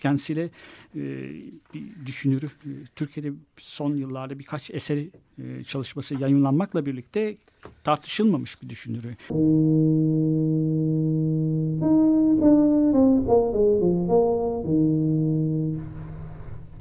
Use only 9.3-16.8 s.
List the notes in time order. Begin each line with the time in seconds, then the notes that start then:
9.30 D#3
11.81 D#4
12.40 D4
12.93 C4
13.28 A#3
13.52 G#3
13.80 F3
14.08 A#3
14.64 D#3